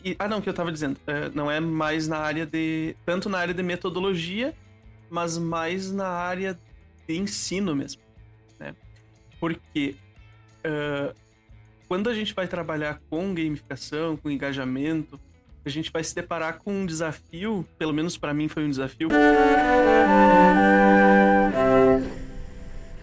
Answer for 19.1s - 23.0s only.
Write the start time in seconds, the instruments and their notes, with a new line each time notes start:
19.10 cello D4, horn A4, flute F#5
19.35 cello C#4
19.60 cello B3, horn B4
19.83 cello A3, flute G5
20.05 cello G3, horn C5, flute A5
20.31 cello F#3
20.54 cello G3, horn B4, flute G5
21.52 cello C3 C4, horn G4, flute E5